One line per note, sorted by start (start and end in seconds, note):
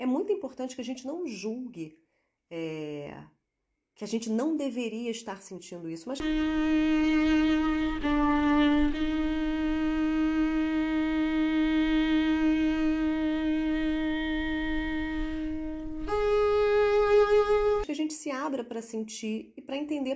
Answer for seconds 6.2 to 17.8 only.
6.20 7.99 D#4
8.02 8.92 D4
8.93 16.07 D#4
16.07 17.84 G#4